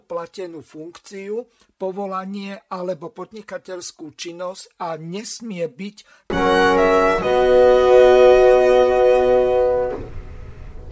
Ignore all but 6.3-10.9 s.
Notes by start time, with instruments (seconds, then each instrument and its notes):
6.30 double bass F#3, trombone C#4, viola A#4, violin F#5
6.77 violin E5
7.20 trombone B3, double bass B3, viola F#4, violin D#5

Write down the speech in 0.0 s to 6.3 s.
platenú funkciu, povolanie alebo podnikateľskú činnosť a nesmie byť